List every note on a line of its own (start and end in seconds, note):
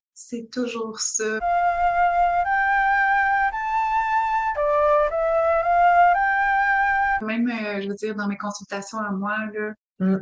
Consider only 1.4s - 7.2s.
1.40 2.44 F5
2.44 3.50 G5
3.51 4.55 A5
4.55 5.09 D5
5.10 5.62 E5
5.62 6.14 F5
6.14 7.20 G5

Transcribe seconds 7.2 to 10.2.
Même, euh, je veux dire, dans mes consultations à moi, là, Mm.